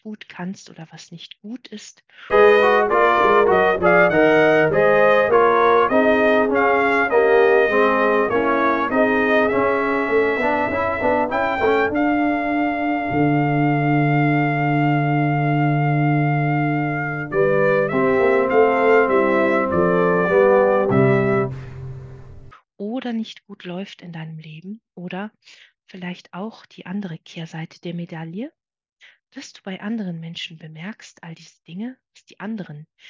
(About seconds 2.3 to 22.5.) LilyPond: <<
  \new Staff \with { instrumentName = "trumpet" } { \time 4/4 \tempo 4 = 100 dis''4 d''4 dis''8 f''8 fis''4 | dis''4 cis''4 dis''4 f''4 | dis''2 cis''4 dis''4 | e''2. g''4 |
f''1~ | f''1~ | f''4 d''4 e''4 f''4 | e''4 d''2 e''4 | }
  \new Staff \with { instrumentName = "horn" } { \time 4/4 b'4 ais'4. d''8 dis''4 | c''4 ais'4 gis'2 | g'4 gis'4 e'4 gis'4~ | gis'4 a'2.~ |
a'1~ | a'1~ | a'4 b'4 g'4 a'4 | e'4 a'4 g'2 | }
  \new Staff \with { instrumentName = "trombone" } { \time 4/4 gis'8 fis'8 f'4 fis'8 gis'8 ais'4 | gis'4 f'4 dis'4 cis'4 | ais4 c'4 cis'4 dis'4 | cis'4. d'8 e'8 d'8 e'8 cis'8 |
d'1~ | d'1~ | d'2 c'2~ | c'2 b4 g4 | }
  \new Staff \with { instrumentName = "tuba" } { \time 4/4 gis4 ais8 gis8 fis8 f8 dis4 | gis4 ais4 c'4 cis'4~ | cis'4 gis4 ais4 c'4 | cis'4 a8 b8 cis'8 b8 cis'8 a8 |
d'2 d2~ | d1~ | d4 g4 c'8 ais8 a4 | g4 f4 g4 c4 | }
>>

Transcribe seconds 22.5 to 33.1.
oder nicht gut läuft in deinem Leben oder vielleicht auch die andere Kehrseite der Medaille, dass du bei anderen Menschen bemerkst, all diese Dinge, dass die anderen